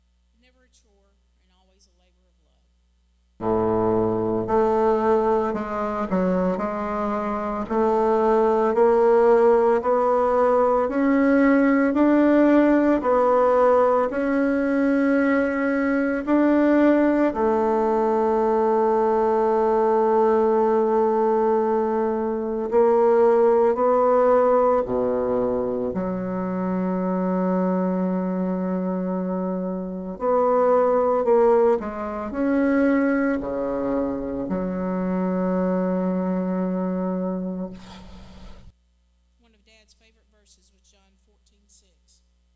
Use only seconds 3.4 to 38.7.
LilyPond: \new Staff \with { instrumentName = "bassoon" } { \time 4/4 \tempo 4 = 56 a,4 a4 gis8 fis8 gis4 | a4 ais4 b4 cis'4 | d'4 b4 cis'2 | d'4 a2.~ |
a2 ais4 b4 | b,4 fis2.~ | fis4 b4 ais8 gis8 cis'4 | cis4 fis2. | }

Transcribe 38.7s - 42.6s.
One of Dad's favorite verses was John 14, 6.